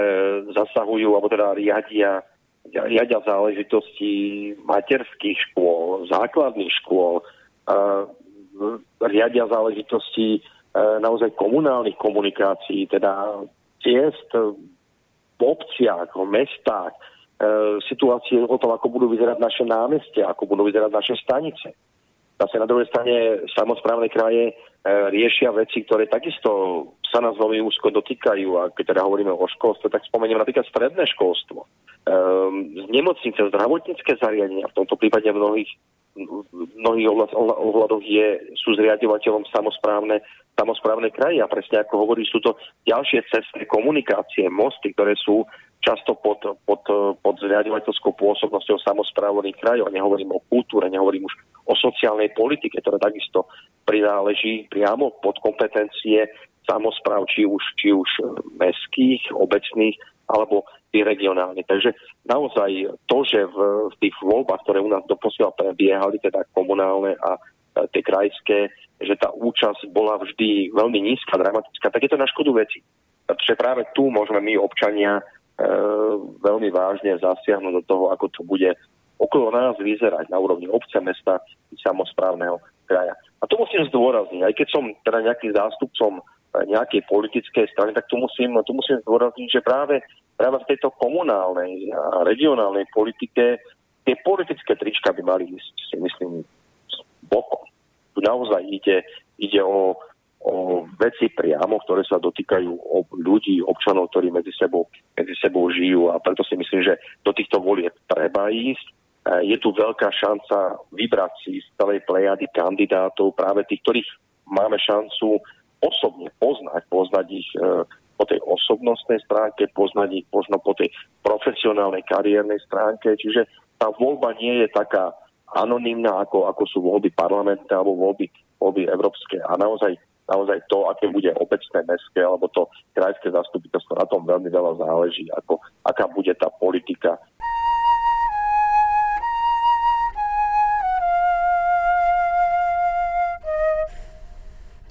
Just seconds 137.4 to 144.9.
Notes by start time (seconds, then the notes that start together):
137.40 A#5
138.28 G#5
139.20 A#5
140.15 G#5
140.81 F#5
140.99 F5
143.43 D#5